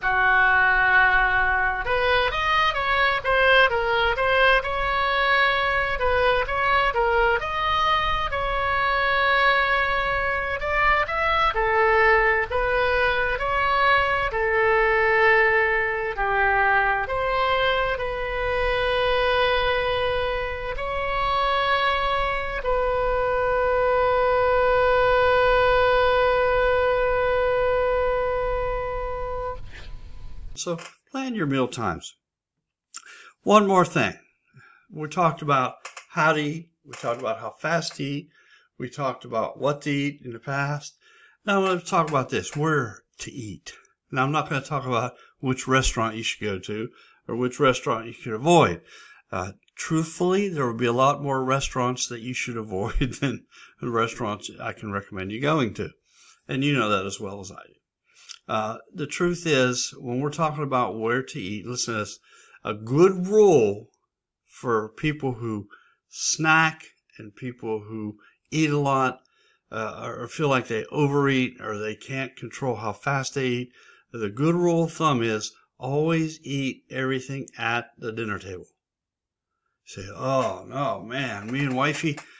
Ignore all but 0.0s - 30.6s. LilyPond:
\new Staff \with { instrumentName = "oboe" } { \time 4/4 \tempo 4 = 65 fis'2 b'8 dis''8 cis''8 c''8 | ais'8 c''8 cis''4. b'8 cis''8 ais'8 | dis''4 cis''2~ cis''8 d''8 | e''8 a'4 b'4 cis''4 a'8~ |
a'4. g'4 c''4 b'8~ | b'2~ b'8 cis''4.~ | cis''8 b'2.~ b'8~ | b'1 | }